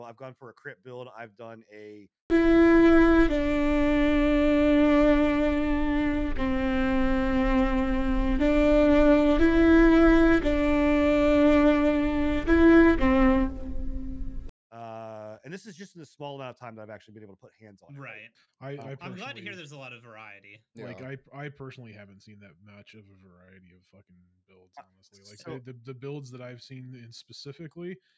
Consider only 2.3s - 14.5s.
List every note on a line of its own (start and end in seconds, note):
2.30 3.28 E4
3.28 6.34 D4
6.37 8.39 C4
8.39 9.39 D4
9.39 10.41 E4
10.43 12.46 D4
12.46 12.97 E4
12.99 13.50 C4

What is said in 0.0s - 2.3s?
I've gone for a crit build. I've done a